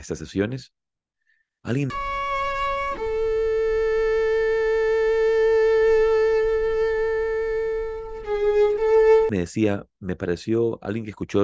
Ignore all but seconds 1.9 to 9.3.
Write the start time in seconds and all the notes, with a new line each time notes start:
1.90 C#5
2.97 A4
8.24 G#4
8.77 A4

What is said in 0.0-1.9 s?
de estas sesiones. Alguien